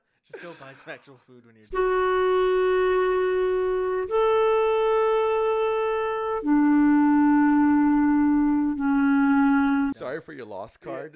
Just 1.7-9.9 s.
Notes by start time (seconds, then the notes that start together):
1.73 F#4
4.08 A4
6.42 D4
8.75 C#4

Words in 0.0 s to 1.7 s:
just go buy some actual food when you're done.